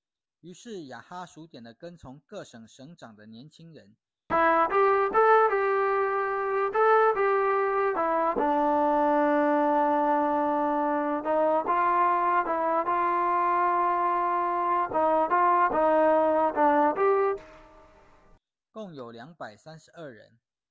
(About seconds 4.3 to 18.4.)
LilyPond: \new Staff \with { instrumentName = "trombone" } { \time 4/4 \tempo 4 = 147 e'4 g'4 a'4 g'4~ | g'2 a'4 g'4~ | g'4 e'4 d'2~ | d'1~ |
d'4 dis'4 f'2 | e'4 f'2.~ | f'2 dis'4 f'4 | dis'2 d'4 g'4 | }